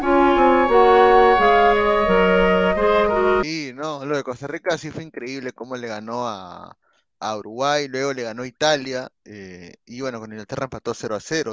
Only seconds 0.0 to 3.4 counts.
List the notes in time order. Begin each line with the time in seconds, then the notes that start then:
0.00 C#4 F4 C#5 G#5
0.35 C4
0.67 A#3 F#4 F#5
1.36 G#3 G#4 F5
1.73 D#5
2.06 F#3 A#4
2.75 G#3 G#4 C5
3.08 F#4 A#4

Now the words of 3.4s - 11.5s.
Sí, no, lo de Costa Rica sí fue increíble cómo le ganó a, a Uruguay, luego le ganó Italia, eh, y bueno, con Inglaterra empató 0 a 0.